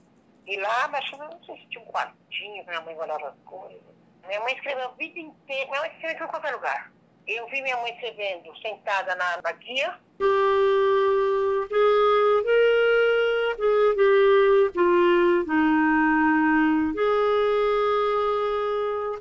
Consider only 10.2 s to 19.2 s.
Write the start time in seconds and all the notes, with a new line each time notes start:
10.20 G4
11.70 G#4
12.43 A#4
13.58 G#4
13.95 G4
14.74 F4
15.45 D#4
16.94 G#4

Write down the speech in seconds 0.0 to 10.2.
E lá, mas não sei se tinha um quartinho, que minha mãe guardava as coisas. Minha mãe escreveu a vida inteira, minha mãe escreveu em qualquer lugar. Eu vi minha mãe escrevendo sentada na, na guia,